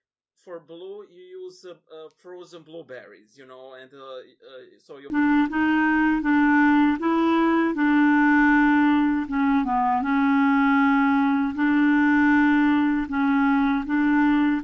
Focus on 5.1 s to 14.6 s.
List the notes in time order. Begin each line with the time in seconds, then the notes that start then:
5.10 D4
5.49 D#4
6.21 D4
6.99 E4
7.74 D4
9.27 C#4
9.64 B3
10.02 C#4
11.55 D4
13.08 C#4
13.85 D4